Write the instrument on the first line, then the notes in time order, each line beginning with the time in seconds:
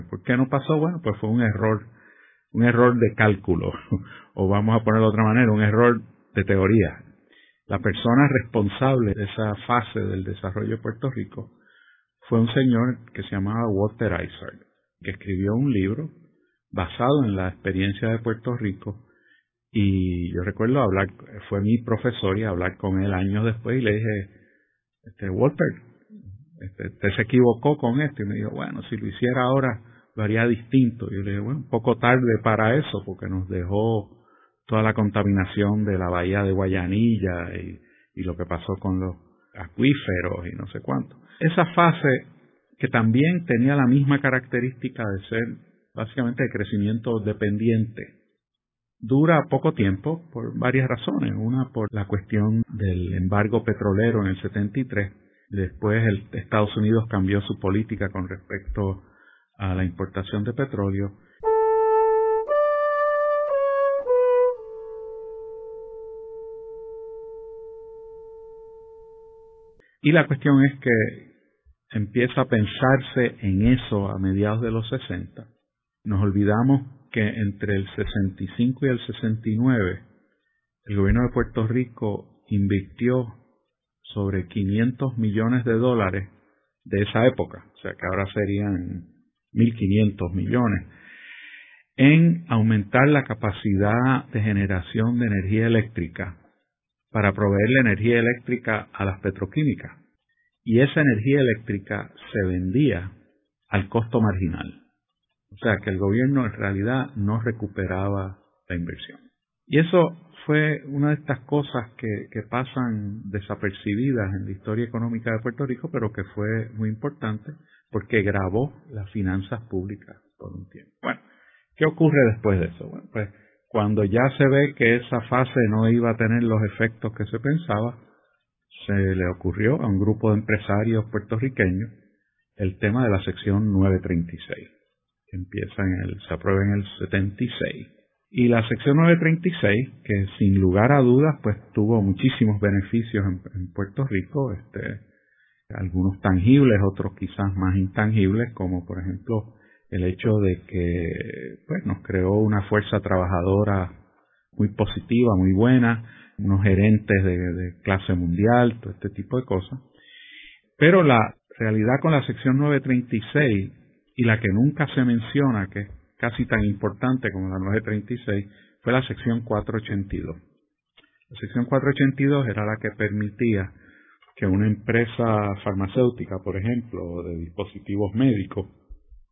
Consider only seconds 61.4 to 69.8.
horn
61.43 A4
62.47 D5
63.48 C#5
64.05 B4
64.56 A4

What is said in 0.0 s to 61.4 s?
¿Y por qué no pasó? Bueno, pues fue un error, un error de cálculo, o vamos a ponerlo de otra manera, un error de teoría. La persona responsable de esa fase del desarrollo de Puerto Rico fue un señor que se llamaba Walter Isaac, que escribió un libro basado en la experiencia de Puerto Rico y yo recuerdo hablar, fue mi profesor y hablar con él años después y le dije, este, Walter, este, se equivocó con esto. Y me dijo, bueno, si lo hiciera ahora, lo haría distinto. Y yo le dije, bueno, un poco tarde para eso, porque nos dejó toda la contaminación de la bahía de Guayanilla y, y lo que pasó con los acuíferos y no sé cuánto. Esa fase que también tenía la misma característica de ser básicamente de crecimiento dependiente. Dura poco tiempo por varias razones. Una por la cuestión del embargo petrolero en el 73. Después el Estados Unidos cambió su política con respecto a la importación de petróleo.